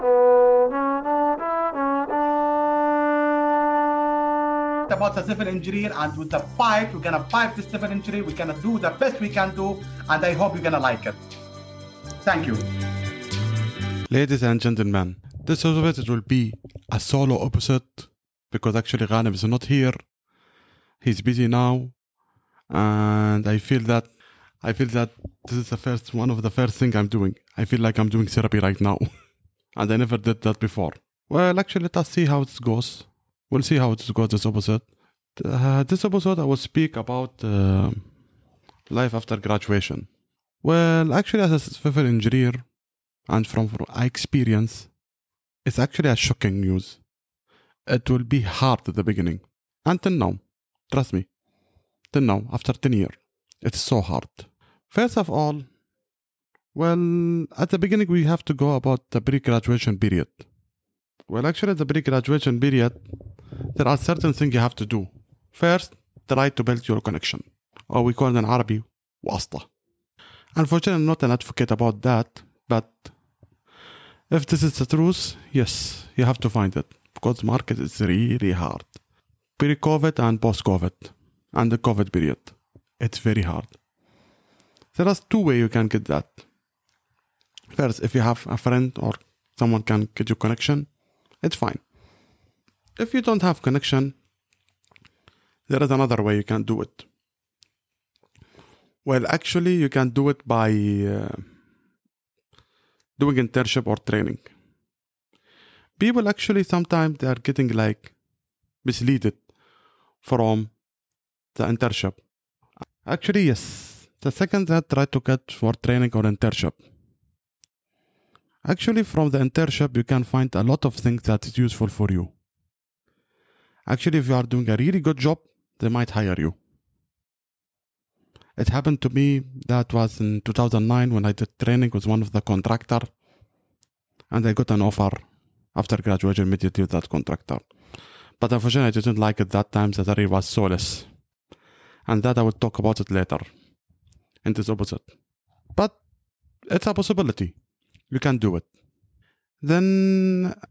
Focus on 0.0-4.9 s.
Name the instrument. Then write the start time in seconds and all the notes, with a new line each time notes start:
trombone
0.00 B3
0.70 C#4
1.03 D4
1.38 E4
1.73 C#4
2.09 D4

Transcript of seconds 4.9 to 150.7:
about the civil engineer and with the fight, we're going to fight the civil engineer. We're going to do the best we can do and I hope you're going to like it. Thank you. Ladies and gentlemen, this episode will be a solo episode because actually Ghanem is not here. He's busy now and I feel that I feel that this is the first one of the first thing I'm doing. I feel like I'm doing therapy right now, and I never did that before. Well, actually, let us see how it goes. We'll see how it goes this episode. Uh, this episode, I will speak about uh, life after graduation. Well, actually, as a civil engineer, and from, my experience, it's actually a shocking news. It will be hard at the beginning. Until now, trust me. Till now, after 10 years, it's so hard. First of all, well, at the beginning, we have to go about the pre graduation period. Well, actually, the pre graduation period, there are certain things you have to do. First, try to build your connection, or we call it in Arabic, wasta. Unfortunately, I'm not an advocate about that, but if this is the truth, yes, you have to find it because the market is really hard. Pre COVID and post COVID, and the COVID period, it's very hard. There are two ways you can get that. First, if you have a friend or someone can get you connection, it's fine. If you don't have connection, there is another way you can do it. Well, actually, you can do it by uh, doing internship or training. People actually sometimes they are getting like misleaded from the internship. Actually, yes. The second that try to get for training or internship. Actually, from the internship, you can find a lot of things that is useful for you. Actually, if you are doing a really good job, they might hire you. It happened to me that was in 2009 when I did training with one of the contractor and I got an offer after graduation immediately with that contractor. But unfortunately, I didn't like it that time. The salary was so less. And that I will talk about it later in this episode. But it's a possibility. You can do it. Then,